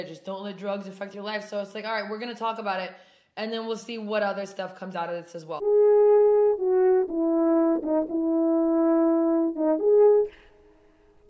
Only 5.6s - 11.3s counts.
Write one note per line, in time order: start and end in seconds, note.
5.60 6.58 G#4
6.58 7.07 F#4
7.08 7.82 E4
7.82 8.07 D#4
8.09 9.55 E4
9.55 9.79 D#4
9.79 10.28 G#4